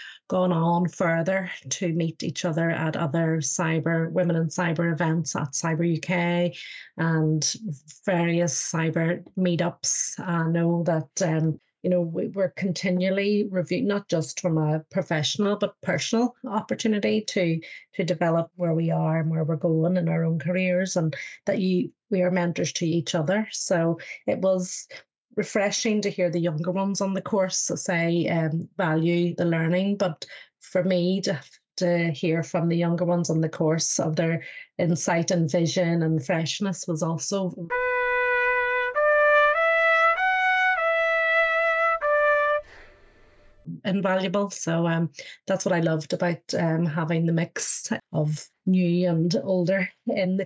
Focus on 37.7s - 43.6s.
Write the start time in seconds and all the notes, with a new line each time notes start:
37.70 B4
38.94 D5
39.54 E5
40.16 F#5
40.76 E5
42.01 D5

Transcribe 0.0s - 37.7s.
gone on further to meet each other at other cyber women in cyber events at Cyber UK and various cyber meetups. I know that um, you know we're continually reviewing not just from a professional but personal opportunity to to develop where we are and where we're going in our own careers and that you we are mentors to each other so it was refreshing to hear the younger ones on the course say um, value the learning, but for me to to hear from the younger ones on the course of their insight and vision and freshness was also